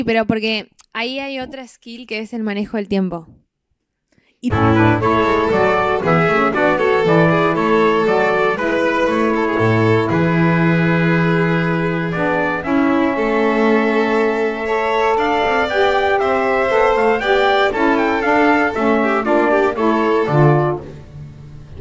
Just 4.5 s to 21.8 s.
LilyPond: <<
  \new Staff \with { instrumentName = "trumpet" } { \time 4/4 \tempo 4 = 118 a'8 b'8 cis''4 d''4 e''4 | d''8 cis''8 d''4 cis''4 d''4 | b'4 cis''2 b'4~ | b'2. d''4 |
e''1~ | e''4 f''4 g''4 e''4~ | e''8 f''8 g''4 a''8 g''8 f''4 | e''4 d''4 cis''4 d''4 | }
  \new Staff \with { instrumentName = "violin" } { \time 4/4 e'4 a'2 gis'4 | fis'8 a'4 gis'8 a'2 | b'4. a'16 gis'16 a'4 gis'4~ | gis'1 |
e'4 a'2. | cis''4 d''2 c''4~ | c''4 d''4 a'2~ | a'8 g'8 f'8 g'8 a'2 | }
  \new Staff \with { instrumentName = "saxophone" } { \time 4/4 cis'8 d'8 e'4 fis'4 b8 cis'8 | d'8 fis'8 e'2 fis'4 | e'1~ | e'2. d'4 |
cis'1 | a'2 g'2 | a'4 g'4 e'4 d'4 | cis'4 d'4 e'4 f'4 | }
  \new Staff \with { instrumentName = "double bass" } { \time 4/4 a,4 a8 gis8 fis4 e8 a8 | b4 e4 a4 fis4 | gis4 a4 a,4 e4~ | e2. b4 |
cis'4 a2.~ | a4 d'8 c'8 b4 c'4 | b8 a8 b4 cis'4 d'4 | a4 ais4 a4 d4 | }
>>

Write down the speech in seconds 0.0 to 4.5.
pero porque ahí hay otra skill que es el manejo del tiempo. Y